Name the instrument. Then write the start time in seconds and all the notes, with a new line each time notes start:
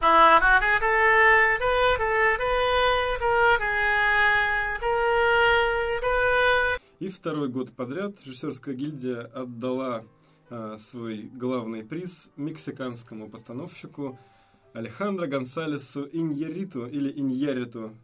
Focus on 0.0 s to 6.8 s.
oboe
0.01 E4
0.40 F#4
0.60 G#4
0.80 A4
1.60 B4
1.98 A4
2.39 B4
3.20 A#4
3.59 G#4
4.81 A#4
6.02 B4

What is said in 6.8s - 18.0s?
И второй год подряд режиссерская гильдия отдала э, свой главный приз мексиканскому постановщику Алехандро Гонсалесу Иньяриту или Иньяриту.